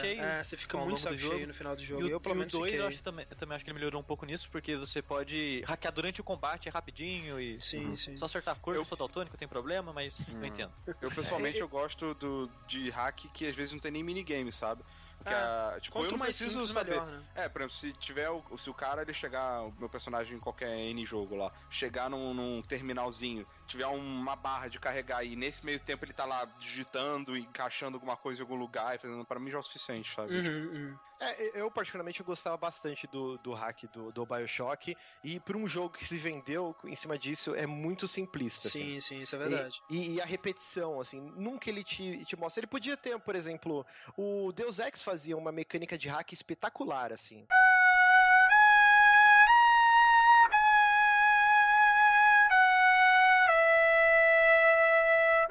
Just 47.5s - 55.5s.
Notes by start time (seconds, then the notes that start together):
47.50 F#5
48.49 G#5
49.47 A#5
50.51 G#5
52.50 F#5
53.48 E5